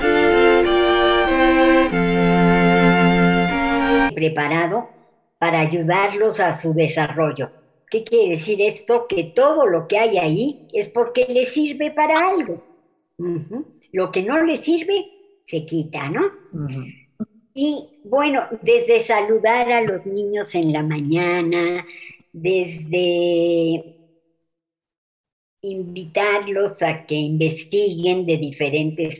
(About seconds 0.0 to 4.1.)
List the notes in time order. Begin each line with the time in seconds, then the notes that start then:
0.00 D4 F4 A4 F5
0.31 C4
0.64 A#3 D5 G5
1.26 C4 E4 C5
1.89 F3 C4 A4 F5
3.49 A#3 C#4 A#4
3.80 G5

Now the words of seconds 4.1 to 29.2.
preparado para ayudarlos a su desarrollo. ¿Qué quiere decir esto? Que todo lo que hay ahí es porque les sirve para algo. Lo que no les sirve, se quita, ¿no? Y bueno, desde saludar a los niños en la mañana, desde invitarlos a que investiguen de diferentes